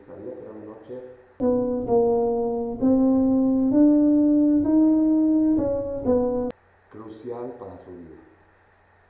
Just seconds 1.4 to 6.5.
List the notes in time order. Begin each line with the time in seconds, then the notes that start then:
1.40 B3
1.87 A#3
2.81 C4
3.71 D4
4.64 D#4
5.57 C#4
6.05 B3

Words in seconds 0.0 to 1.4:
Sabía que era una noche